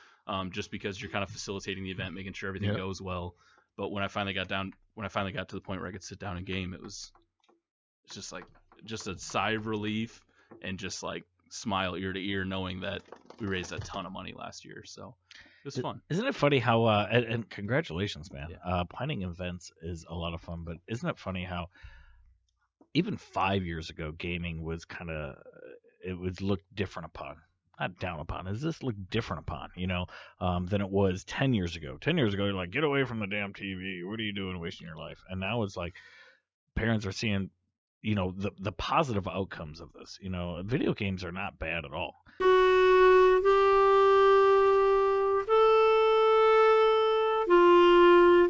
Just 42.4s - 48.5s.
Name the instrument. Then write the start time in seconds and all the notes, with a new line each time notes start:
clarinet
42.40 F#4
43.41 G4
45.47 A4
47.47 F4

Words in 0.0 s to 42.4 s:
um, just because you're kind of facilitating the event, making sure everything Yep. goes well. But when I finally got down, when I finally got to the point where I could sit down and game, it was it's just like just a sigh of relief and just like smile ear to ear knowing that we raised a ton of money last year. So it was fun. Isn't it funny how uh and, and congratulations, man. Yeah. Uh planning events is a lot of fun, but isn't it funny how even 5 years ago gaming was kind of it was looked different upon. Not down upon. Is this looked different upon, you know, um, than it was 10 years ago. 10 years ago, you're like, get away from the damn TV. What are you doing wasting your life? And now it's like parents are seeing, you know, the, the positive outcomes of this. You know, video games are not bad at all